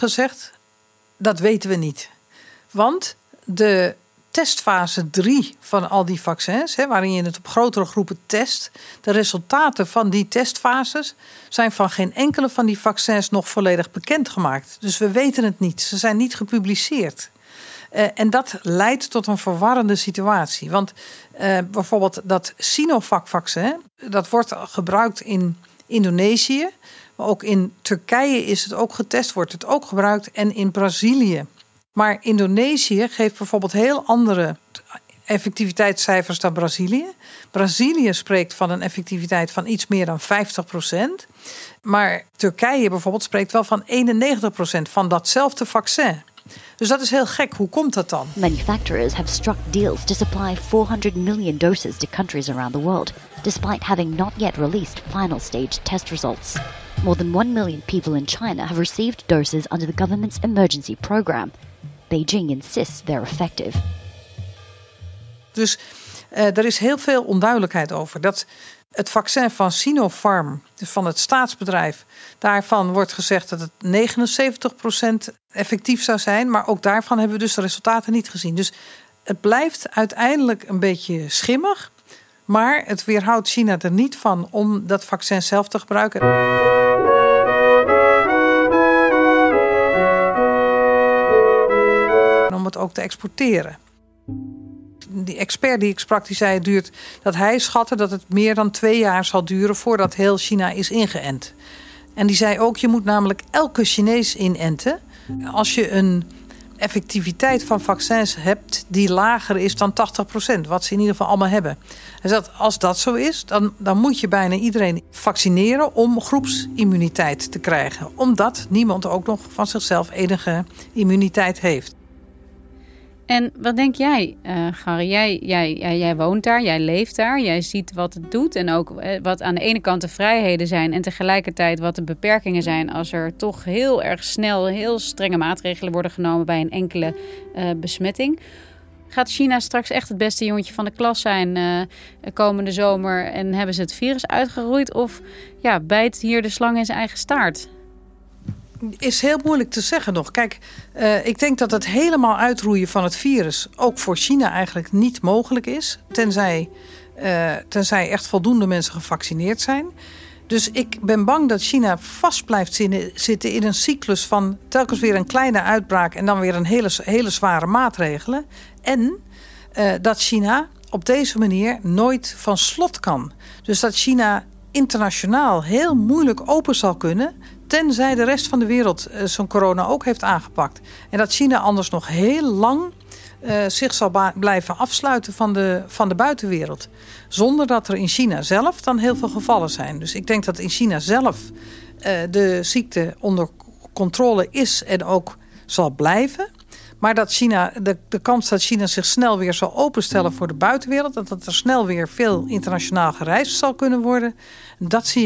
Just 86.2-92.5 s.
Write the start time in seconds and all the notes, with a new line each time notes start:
86.20 B2 F#4 B4 D#5
86.60 B3
87.03 A#3 C#5
87.44 B3 B4 D#5
87.82 C#4 G#4 C#5 E5
88.24 D#4 F#4 B4 F#5
88.69 E4 G#5
89.08 D#4 F#4 F#5
89.50 C#4 G#4 E5
89.70 C#5
89.92 F#3 F#4
90.34 B3 B4 D#5
91.28 A3
91.68 G#3 E4 E5
92.08 A3 C#5 F#5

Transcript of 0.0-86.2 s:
gezegd, dat weten we niet. Want de testfase 3 van al die vaccins, hè, waarin je het op grotere groepen test. De resultaten van die testfases zijn van geen enkele van die vaccins nog volledig bekendgemaakt. Dus we weten het niet. Ze zijn niet gepubliceerd. Uh, en dat leidt tot een verwarrende situatie. Want uh, bijvoorbeeld dat Sinovac-vaccin, dat wordt gebruikt in Indonesië. Maar ook in Turkije is het ook getest, wordt het ook gebruikt. En in Brazilië. Maar Indonesië geeft bijvoorbeeld heel andere effectiviteitscijfers dan Brazilië. Brazilië spreekt van een effectiviteit van iets meer dan 50%. Maar Turkije bijvoorbeeld spreekt wel van 91% van datzelfde vaccin. Dus dat is heel gek. Hoe komt dat dan? Manufacturers have struck deals to supply 400 million doses to countries around the world, despite having not yet released final stage test results. More than 1 million people in China have received doses under the government's emergency program. Beijing insists they're effective. Dus uh, er is heel veel onduidelijkheid over. Dat het vaccin van Sinopharm, van het staatsbedrijf, daarvan wordt gezegd dat het 79% effectief zou zijn. Maar ook daarvan hebben we dus de resultaten niet gezien. Dus het blijft uiteindelijk een beetje schimmig. Maar het weerhoudt China er niet van om dat vaccin zelf te gebruiken